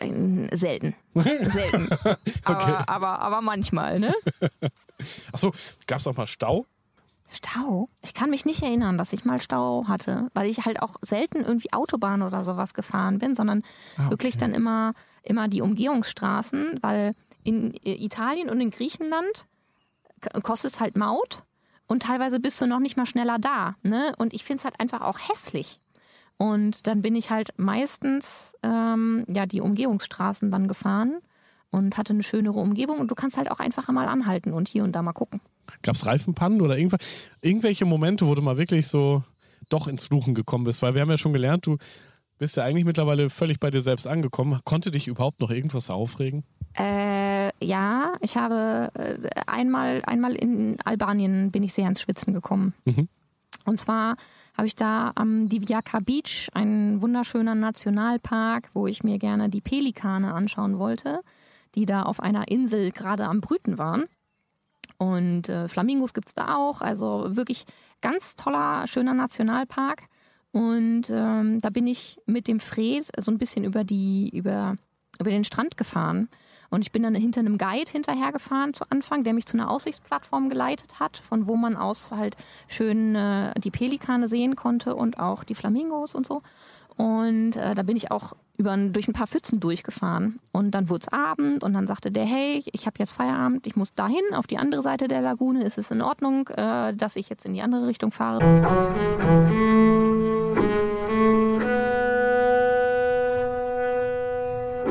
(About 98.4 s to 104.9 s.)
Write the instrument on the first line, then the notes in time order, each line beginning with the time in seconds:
double bass
98.40 E3
98.67 F#3
98.94 G#3
99.23 E3
99.48 A3
100.59 G#3
101.08 A3
101.62 B3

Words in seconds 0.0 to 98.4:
Äh, äh, selten, selten. okay. aber, aber, aber manchmal, ne? Achso, gab es auch mal Stau? Stau? Ich kann mich nicht erinnern, dass ich mal Stau hatte, weil ich halt auch selten irgendwie Autobahn oder sowas gefahren bin, sondern ah, okay. wirklich dann immer, immer die Umgehungsstraßen, weil in Italien und in Griechenland kostet es halt Maut und teilweise bist du noch nicht mal schneller da. Ne? Und ich finde es halt einfach auch hässlich. Und dann bin ich halt meistens ähm, ja die Umgehungsstraßen dann gefahren und hatte eine schönere Umgebung und du kannst halt auch einfach mal anhalten und hier und da mal gucken. Gab es Reifenpannen oder irgendwelche Momente, wo du mal wirklich so doch ins Fluchen gekommen bist? Weil wir haben ja schon gelernt, du bist ja eigentlich mittlerweile völlig bei dir selbst angekommen. Konnte dich überhaupt noch irgendwas aufregen? Äh, ja, ich habe äh, einmal, einmal in Albanien bin ich sehr ins Schwitzen gekommen. Mhm. Und zwar habe ich da am Divjaka Beach, ein wunderschöner Nationalpark, wo ich mir gerne die Pelikane anschauen wollte, die da auf einer Insel gerade am Brüten waren. Und äh, Flamingos gibt es da auch. Also wirklich ganz toller, schöner Nationalpark. Und ähm, da bin ich mit dem Fred so ein bisschen über die, über, über den Strand gefahren. Und ich bin dann hinter einem Guide hinterhergefahren zu Anfang, der mich zu einer Aussichtsplattform geleitet hat, von wo man aus halt schön äh, die Pelikane sehen konnte und auch die Flamingos und so. Und äh, da bin ich auch über, durch ein paar Pfützen durchgefahren. Und dann wurde es Abend und dann sagte der, hey, ich habe jetzt Feierabend, ich muss dahin, auf die andere Seite der Lagune. Ist es in Ordnung, äh, dass ich jetzt in die andere Richtung fahre?